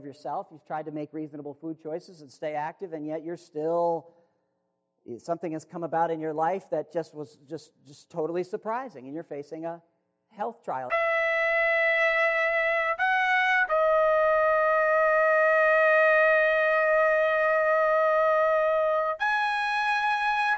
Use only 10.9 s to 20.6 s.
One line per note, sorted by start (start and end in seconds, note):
10.90 12.97 E5
12.98 13.67 F#5
13.68 19.19 D#5
19.19 20.57 G#5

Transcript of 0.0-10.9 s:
of yourself. You've tried to make reasonable food choices and stay active, and yet you're still something has come about in your life that just was just just totally surprising, and you're facing a health trial,